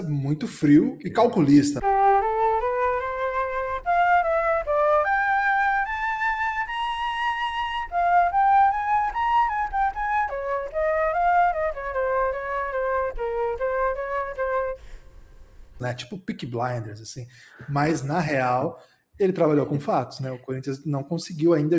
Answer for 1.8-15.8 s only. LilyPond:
\new Staff \with { instrumentName = "flute" } { \time 4/4 \tempo 4 = 148 g'4 a'4 b'4 c''4~ | c''4 f''4 e''4 d''4 | g''2 a''2 | ais''2. f''4 |
g''4 gis''4 ais''4 gis''8 g''8 | gis''4 cis''4 dis''4 f''4 | dis''8 cis''8 c''4 cis''4 c''4 | ais'4 c''4 cis''4 c''4 | }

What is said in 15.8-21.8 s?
né? Tipo Pick Blinders, assim. Mas, na real, ele trabalhou com fatos, né? O Corinthians não conseguiu ainda